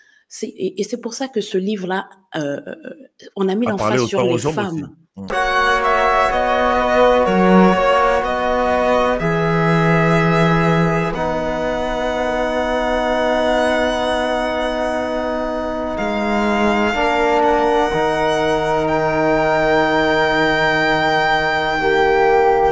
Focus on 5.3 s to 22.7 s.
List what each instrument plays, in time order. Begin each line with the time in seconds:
5.30 cello A#3, trombone F#4, flute C#5, violin F#5
5.83 violin E5
6.30 cello B3, violin D#5
6.79 flute B4
7.25 cello F#3, flute A#4, violin C#5
7.73 cello A#3, flute C#5
8.22 cello B3, flute B4, violin D#5
9.19 cello E3, trombone G#4, violin E5
11.13 cello B3, trombone D#4, violin F#5
15.96 cello G#3, violin F5
16.94 cello A#3, trombone D4, flute A#4
17.42 violin F#5
17.93 cello D#3, trombone D#4
18.87 violin G5
21.79 trombone A#3, flute G4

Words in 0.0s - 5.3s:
et, et c'est pour ça que ce livre-là, euh, on a mis l'emphase sur les femmes. Mmh.